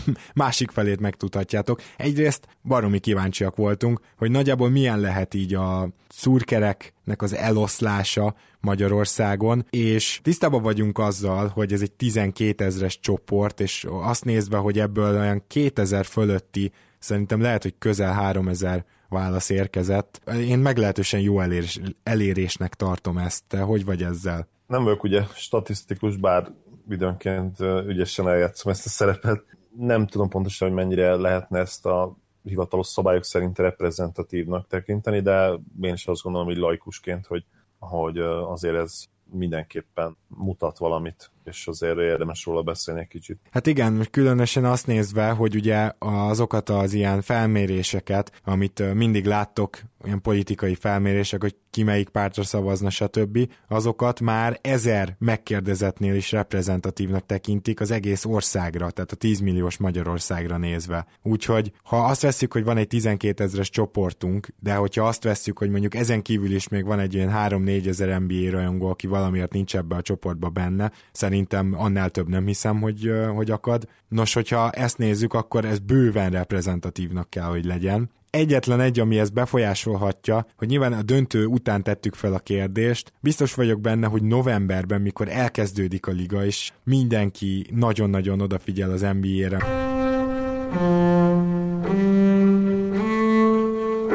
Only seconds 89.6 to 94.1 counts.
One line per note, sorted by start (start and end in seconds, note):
89.61 90.72 C4
90.72 91.85 F3
91.87 92.98 G3
92.98 94.11 A3